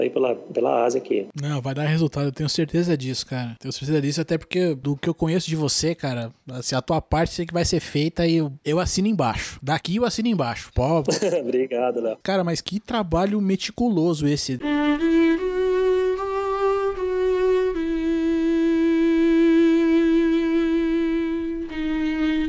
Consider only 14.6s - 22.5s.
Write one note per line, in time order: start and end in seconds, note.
14.62 14.99 D4
14.99 15.38 E4
15.38 16.16 F#4
16.16 16.95 G4
16.95 17.74 F#4
17.74 21.69 E4
21.70 22.48 D#4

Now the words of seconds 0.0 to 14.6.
aí pela, pela Ásia aqui. Não, vai dar resultado, eu tenho certeza disso, cara. Tenho certeza disso, até porque do que eu conheço de você, cara, assim, a tua parte sei que vai ser feita e eu, eu assino embaixo. Daqui eu assino embaixo. Pobre. Obrigado, Léo. Cara, mas que trabalho meticuloso esse.